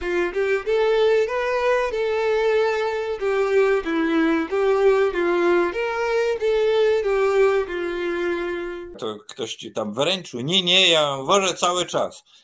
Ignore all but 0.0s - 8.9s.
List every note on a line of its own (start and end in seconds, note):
0.01 0.32 F4
0.33 0.65 G4
0.65 1.27 A4
1.27 1.91 B4
1.91 3.18 A4
3.19 3.83 G4
3.85 4.49 E4
4.49 5.13 G4
5.13 5.72 F4
5.72 6.36 A#4
6.40 7.03 A4
7.03 7.67 G4
7.67 8.94 F4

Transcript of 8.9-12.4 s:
To ktoś ci tam wręczył? Nie, nie, ja ją wożę cały czas.